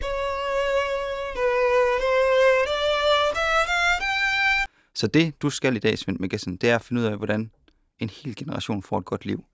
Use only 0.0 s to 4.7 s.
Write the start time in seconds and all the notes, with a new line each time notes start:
0.02 C#5
1.35 B4
1.99 C5
2.65 D5
3.34 E5
3.66 F5
4.00 G5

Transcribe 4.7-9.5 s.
Så det, du skal i dag, Svend Magazine, det er at finde ud af, hvordan en hel generation får et godt liv.